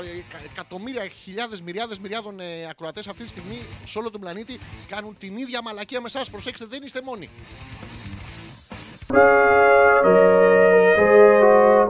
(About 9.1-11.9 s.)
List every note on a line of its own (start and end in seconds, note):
9.10 10.03 C#4
9.10 10.03 G#4
9.10 10.72 C#5
9.10 10.03 F5
10.03 10.96 F#3
10.03 10.95 A#4
10.03 11.88 D#5
10.72 10.95 A#4
10.96 11.89 G#3
10.96 11.40 G#4
10.96 11.89 C5
11.40 11.87 F#4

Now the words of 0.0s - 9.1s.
εκα- Εκατομμύρια, χιλιάδες, μυριάδες, μυριάδων ε, ακροατές αυτή τη στιγμή σε όλο τον πλανήτη κάνουν την ίδια μαλακία με εσάς. Προσέξτε, δεν είστε μόνοι.